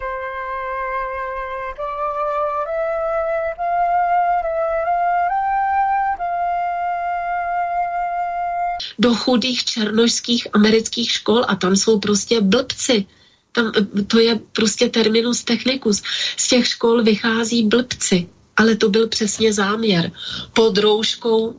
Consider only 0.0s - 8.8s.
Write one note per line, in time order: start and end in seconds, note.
0.00 1.74 C5
1.77 2.65 D5
2.65 3.53 E5
3.57 4.42 F5
4.42 4.84 E5
4.84 5.29 F5
5.29 6.17 G5
6.18 8.80 F5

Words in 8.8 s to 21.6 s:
do chudých černožských amerických škol a tam jsou prostě blbci. Tam, to je prostě terminus technicus. Z těch škol vychází blbci. Ale to byl přesně záměr. Pod rouškou